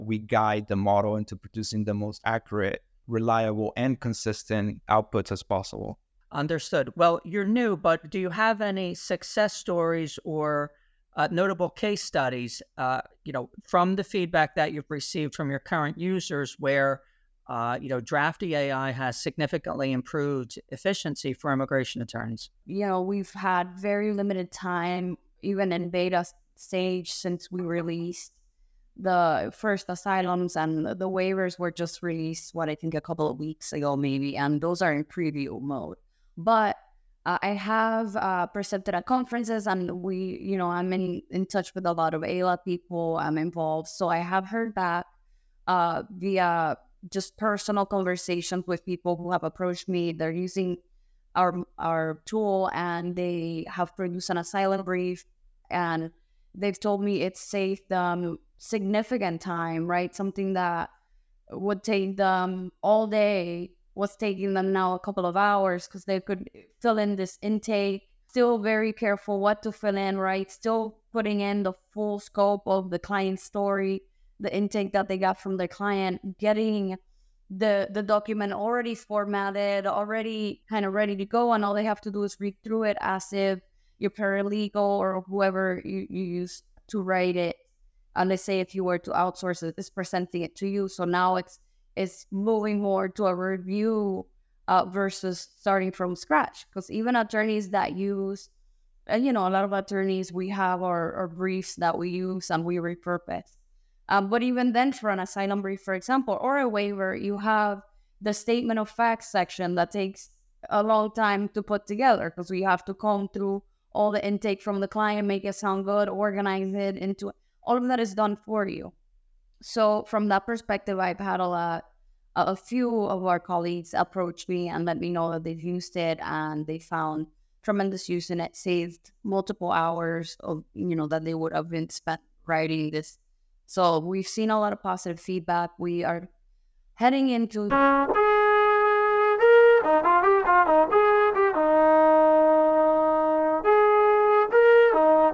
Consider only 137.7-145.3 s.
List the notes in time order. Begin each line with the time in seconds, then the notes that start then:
137.70 C#4
138.14 G#4
139.39 A#4
139.84 D#4
140.04 F4
140.22 G4
140.46 F4
140.66 D#4
140.91 G#4
141.34 G4
141.54 D#4
143.63 G#4
144.51 A#4
144.93 D#4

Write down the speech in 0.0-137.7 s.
we guide the model into producing the most accurate reliable and consistent outputs as possible. Understood. Well, you're new, but do you have any success stories or uh, notable case studies, uh, you know, from the feedback that you've received from your current users, where uh, you know Drafty AI has significantly improved efficiency for immigration attorneys? You know, we've had very limited time, even in beta stage, since we released the first asylums and the waivers were just released, what I think a couple of weeks ago, maybe, and those are in preview mode. But uh, I have uh, presented at conferences, and we, you know, I'm in, in touch with a lot of AILA people. I'm involved, so I have heard back uh, via just personal conversations with people who have approached me. They're using our our tool, and they have produced an asylum brief, and they've told me it saved them significant time, right? Something that would take them all day was taking them now a couple of hours because they could fill in this intake. Still very careful what to fill in, right? Still putting in the full scope of the client story, the intake that they got from the client, getting the the document already formatted, already kind of ready to go, and all they have to do is read through it as if your paralegal or whoever you, you use to write it and let's say if you were to outsource it's presenting it to you. So now it's it's moving more to a review uh, versus starting from scratch. Because even attorneys that use, and you know, a lot of attorneys we have our, our briefs that we use and we repurpose. Um, but even then, for an asylum brief, for example, or a waiver, you have the statement of facts section that takes a long time to put together because we have to comb through all the intake from the client, make it sound good, organize it into all of that is done for you. So from that perspective, I've had a lot, a few of our colleagues approach me and let me know that they've used it and they found tremendous use in it, saved multiple hours of, you know, that they would have been spent writing this. So we've seen a lot of positive feedback. We are heading into